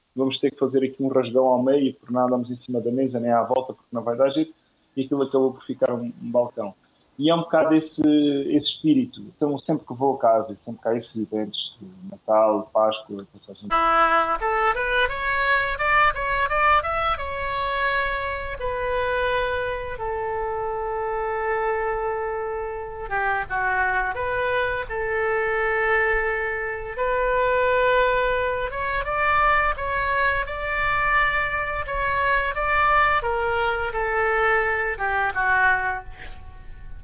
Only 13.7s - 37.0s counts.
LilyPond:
\new Staff \with { instrumentName = "oboe" } { \time 4/4 \tempo 4 = 86 e'4 a'8 b'8 cis''4 d''8 cis''8 | d''8 e''8 cis''2 b'4~ | b'4 a'2.~ | a'4. g'8 fis'4 b'4 |
a'2. b'4~ | b'4. cis''8 d''4 cis''4 | d''2 cis''4 d''4 | ais'4 a'4. g'8 fis'4 | }